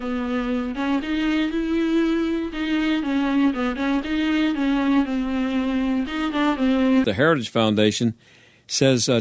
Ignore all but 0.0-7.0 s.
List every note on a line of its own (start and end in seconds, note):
0.00 0.75 B3
0.75 1.00 C#4
1.02 1.51 D#4
1.51 2.52 E4
2.52 3.03 D#4
3.03 3.53 C#4
3.53 3.76 B3
3.76 4.01 C#4
4.04 4.54 D#4
4.54 5.05 C#4
5.05 6.06 C4
6.06 6.32 D#4
6.32 6.56 D4
6.56 7.04 C4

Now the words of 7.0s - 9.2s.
the Heritage Foundation, says uh,